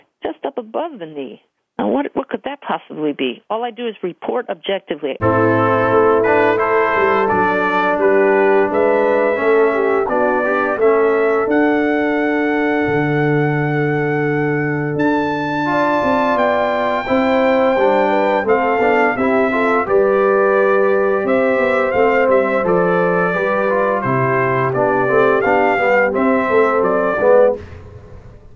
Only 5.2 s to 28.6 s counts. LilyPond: <<
  \new Staff \with { instrumentName = "trumpet" } { \time 4/4 \tempo 4 = 86 a'4. b'8 c''4 d''4 | b'4 e''2 d''4 | e''4 fis''2.~ | fis''2 a''2 |
g''2. f''4 | e''4 d''2 e''4 | f''8 e''8 d''2 c''4 | d''4 f''4 e''4 d''4 | }
  \new Staff \with { instrumentName = "horn" } { \time 4/4 e'2 a'2 | g'4 b'4 a'8 g'8 fis'8 d'8 | a'1~ | a'2. d''4~ |
d''4 c''4. b'8 a'4 | g'8 a'8 b'2 c''4~ | c''2 b'4 g'4~ | g'2~ g'8 a'4 b'8 | }
  \new Staff \with { instrumentName = "trombone" } { \time 4/4 c'4. d'8 e'4 d'4~ | d'2 cis'4 d'8 g'8 | cis'4 d'2.~ | d'2. f'4~ |
f'4 e'4 d'4 c'8 d'8 | e'8 f'8 g'2. | c'4 a'4 g'8 f'8 e'4 | d'8 c'8 d'8 b8 c'4. b8 | }
  \new Staff \with { instrumentName = "tuba" } { \time 4/4 a,4 a4. g8 fis4 | g4 gis4 a4 b4 | a4 d'2 d4~ | d2 d'4. c'8 |
b4 c'4 g4 a8 b8 | c'4 g2 c'8 b8 | a8 g8 f4 g4 c4 | b8 a8 b8 g8 c'8 a8 fis8 gis8 | }
>>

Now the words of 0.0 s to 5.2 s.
just up above the knee. Now, what what could that possibly be? All I do is report objectively.